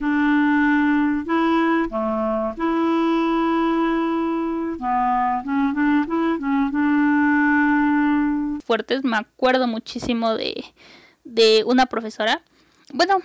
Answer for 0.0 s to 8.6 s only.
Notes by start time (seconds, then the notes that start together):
0.00 D4
1.25 E4
1.89 A3
2.57 E4
4.79 B3
5.43 C#4
5.73 D4
6.06 E4
6.38 C#4
6.70 D4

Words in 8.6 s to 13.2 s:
fuertes, me acuerdo muchísimo de, de una profesora. Bueno,